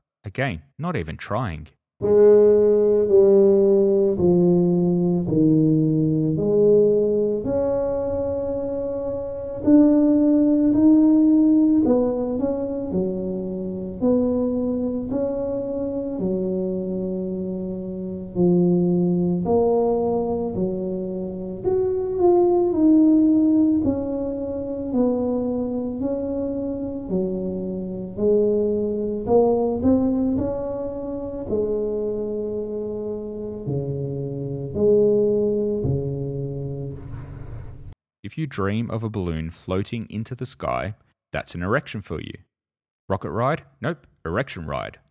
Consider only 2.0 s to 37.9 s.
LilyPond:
\new Staff \with { instrumentName = "tuba" } { \time 4/4 \tempo 4 = 55 gis4 g4 f4 dis4 | gis4 cis'2 d'4 | dis'4 b8 cis'8 fis4 b4 | cis'4 fis2 f4 |
ais4 fis4 fis'8 f'8 dis'4 | cis'4 b4 cis'4 fis4 | gis4 ais8 c'8 cis'4 gis4~ | gis4 cis4 gis4 cis4 | }